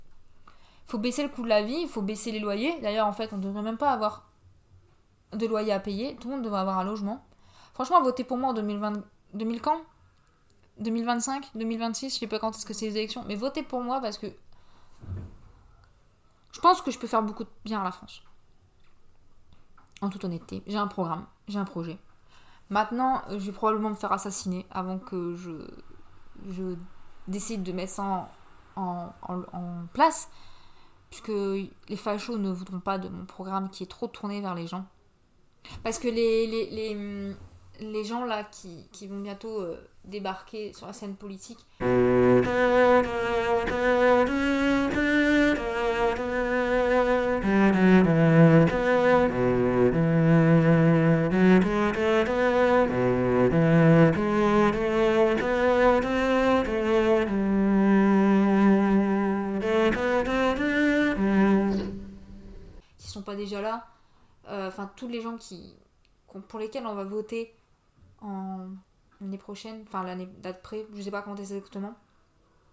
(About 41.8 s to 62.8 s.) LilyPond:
\new Staff \with { instrumentName = "cello" } { \time 4/4 \tempo 4 = 96 b,4 b4 ais4 b4 | cis'4 d'4 ais4 b4~ | b4 g8 fis8 e4 b4 | b,4 e2~ e16 fis8 gis16~ |
gis16 a8 b4 b,4 e4 gis16~ | gis8. a4 b4 c'4 a16~ | a8. g2.~ g16~ | g8 a8 b8 c'8 d'4 g4 | }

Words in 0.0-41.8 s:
Il faut baisser le coût de la vie, il faut baisser les loyers. D'ailleurs, en fait, on ne devrait même pas avoir de loyer à payer. Tout le monde devrait avoir un logement. Franchement, votez pour moi en 2020. 2000 quand? 2025 2026 Je sais pas quand est-ce que c'est les élections. Mais votez pour moi parce que. Je pense que je peux faire beaucoup de bien à la France. En toute honnêteté. J'ai un programme, j'ai un projet. Maintenant, je vais probablement me faire assassiner avant que je, décide de mettre ça en, place. Puisque les fachos ne voudront pas de mon programme qui est trop tourné vers les gens. Parce que les, les, les, les gens là qui, qui vont bientôt euh, débarquer sur la scène politique,